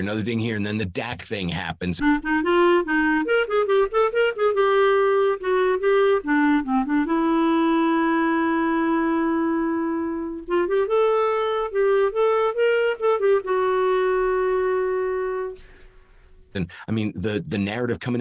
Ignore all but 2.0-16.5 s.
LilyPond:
\new Staff \with { instrumentName = "clarinet" } { \time 4/4 \tempo 4 = 142 d'8 dis'8 f'4 dis'4 ais'8 gis'8 | g'8 a'8 ais'8 gis'8 g'2 | fis'4 g'4 d'4 c'8 d'8 | e'1~ |
e'1 | f'8 g'8 a'2 g'4 | a'4 ais'4 a'8 g'8 fis'4~ | fis'1 | }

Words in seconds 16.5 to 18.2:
And I mean, the the narrative coming